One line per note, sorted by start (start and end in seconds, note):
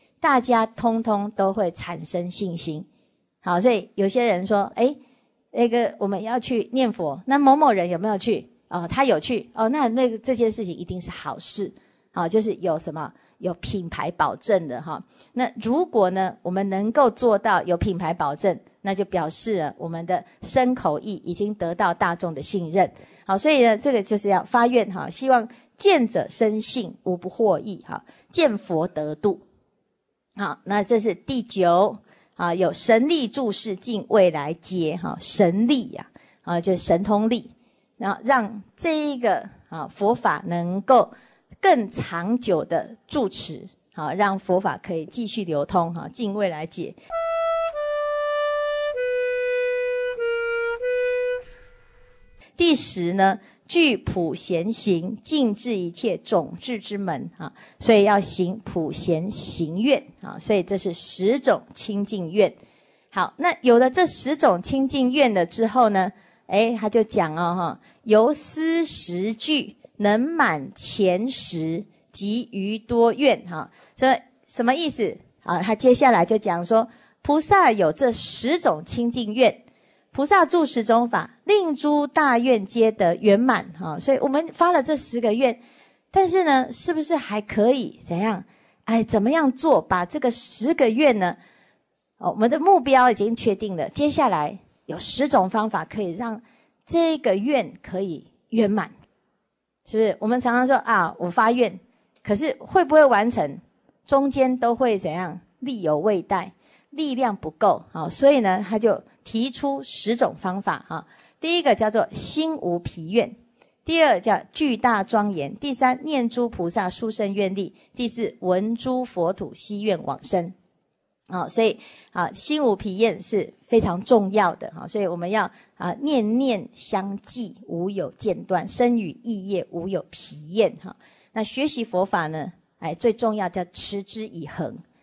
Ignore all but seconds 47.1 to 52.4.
47.10 47.71 E5
47.72 48.94 D5
48.94 50.16 B4
50.16 50.78 A#4
50.79 51.41 B4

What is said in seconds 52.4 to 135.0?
第十呢？具普贤行，尽治一切种智之门啊！所以要行普贤行愿啊！所以这是十种清净愿。好，那有了这十种清净愿了之后呢？哎，他就讲哦哈，由思十句能满前十及余多愿哈。这什么意思啊？他接下来就讲说，菩萨有这十种清净愿。菩萨住十种法，令诸大愿皆得圆满哈。所以我们发了这十个愿，但是呢，是不是还可以怎样？哎，怎么样做？把这个十个愿呢？哦，我们的目标已经确定了，接下来有十种方法可以让这个愿可以圆满，是不是？我们常常说啊，我发愿，可是会不会完成？中间都会怎样？力有未逮，力量不够好，所以呢，他就。提出十种方法哈，第一个叫做心无疲愿，第二叫巨大庄严，第三念诸菩萨殊胜愿力，第四闻诸佛土希愿往生。啊，所以啊，心无疲厌是非常重要的哈，所以我们要啊念念相继，无有间断，生与意业无有疲厌哈。那学习佛法呢，哎，最重要叫持之以恒。